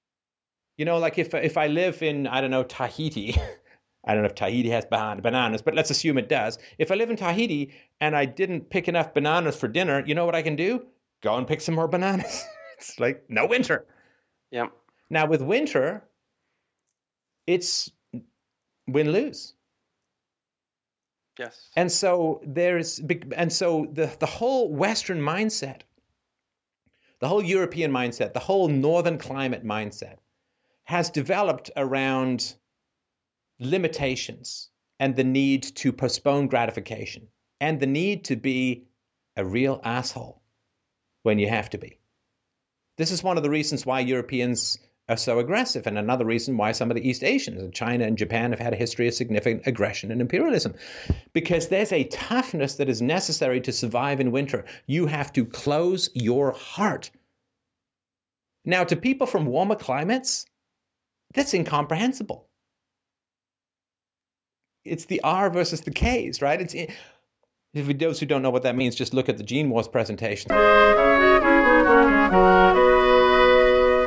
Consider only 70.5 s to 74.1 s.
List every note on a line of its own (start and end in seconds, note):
70.50 70.95 G#3
70.50 71.16 G#4
70.50 70.95 C5
70.50 70.96 D#5
70.95 71.40 C#3
70.95 71.41 C#5
70.95 71.19 E5
71.16 71.38 F#4
71.16 71.41 D#5
71.41 71.62 C#4
71.41 71.63 E4
71.41 71.83 G#4
71.41 72.29 C#5
71.62 71.85 B3
71.62 71.86 D#4
71.83 72.09 A#3
71.83 72.30 C#4
71.83 72.06 F#4
72.06 72.30 G#3
72.06 72.28 G#4
72.29 72.73 F#3
72.29 74.07 F#4
72.29 72.74 A#4
72.29 72.74 F#5
72.73 74.07 B3
72.73 74.07 B4
72.73 74.07 D#5